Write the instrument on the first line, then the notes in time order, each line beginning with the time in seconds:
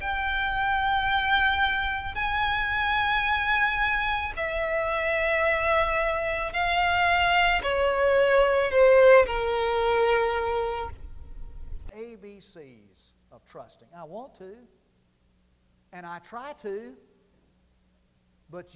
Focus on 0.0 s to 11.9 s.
violin
0.00 G5
2.14 G#5
4.36 E5
6.53 F5
7.62 C#5
8.71 C5
9.26 A#4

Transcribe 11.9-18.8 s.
ABCs of trusting. I want to, and I try to, but